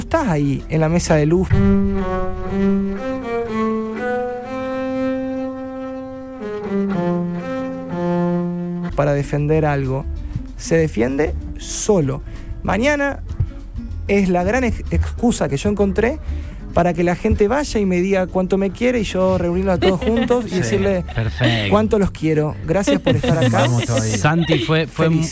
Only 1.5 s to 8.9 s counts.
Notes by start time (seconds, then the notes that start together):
1.51 G3
1.99 F#3
2.49 G3
2.98 C4
3.22 A#3
3.47 A3
3.98 B3
4.44 C4
6.40 G#3
6.67 G3
6.93 F3
7.40 C4
7.90 F3